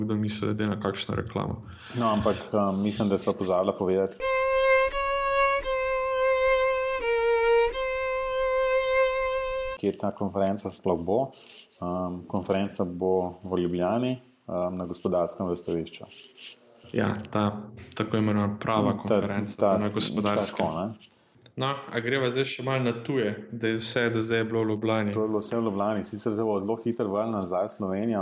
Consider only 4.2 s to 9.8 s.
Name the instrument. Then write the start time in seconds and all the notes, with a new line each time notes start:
violin
4.20 C5
4.91 C#5
5.63 C5
7.00 A#4
7.72 C5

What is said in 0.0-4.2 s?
kdo mislil, da na kakšno reklamo. No, ampak um, mislim, da so pozabili povedati,